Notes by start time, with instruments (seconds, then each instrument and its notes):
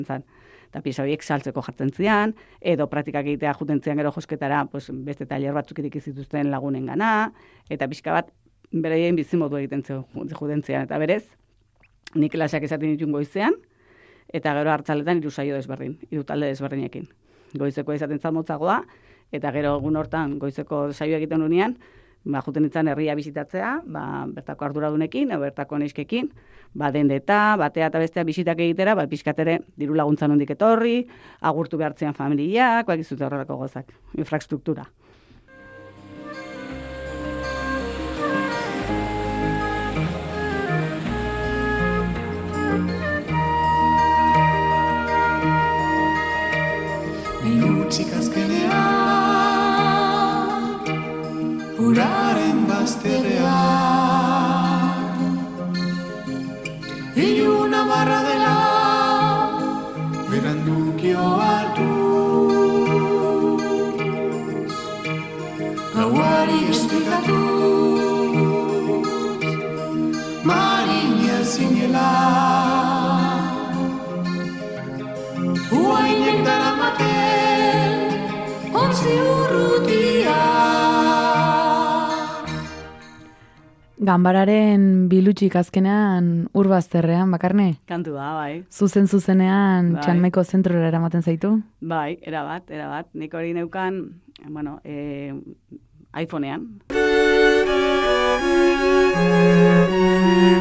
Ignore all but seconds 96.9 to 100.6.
96.90 cello D4, viola F#4, violin A4 F#5
97.65 cello C#4, violin D5 G#5
98.05 cello B3
98.39 cello C#4, viola F4, violin C#5
98.78 viola F#4
99.13 cello F3, viola G#4
99.86 cello F#3, viola F#4, violin A#5
100.23 viola F4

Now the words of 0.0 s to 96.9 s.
zan. Eta pieza horiek saltzeko jartzen zian, edo praktikak egitea juten zian gero josketara, pues, beste tailer batzuk iriki zituzten lagunen gana, eta pixka bat, beraien bizimodu egiten juten zian, eta berez, nik klaseak esaten ditun goizean, eta gero hartzaletan hiru saio desberdin, hiru talde desberdinekin. Goizeko izaten zan motzagoa, eta gero egun hortan goizeko saio egiten unean, ba, juten nintzen herria bizitatzea, ba, bertako arduradunekin, bertako neiskekin, ba, dendeta, batea eta bestea bisitak egitera, ba, pixkatere diru laguntza nondik etorri, agurtu behartzean familiak, bak izute horrelako gozak, infrastruktura. Ganbararen bilutxik azkenean urbazterrean, bakarne? Kantu da, bai. Zuzen zuzenean Bai. txanmeko zentrora eramaten zaitu? Bai, erabat, erabat. Nik hori neukan, bueno, e, iPhonean,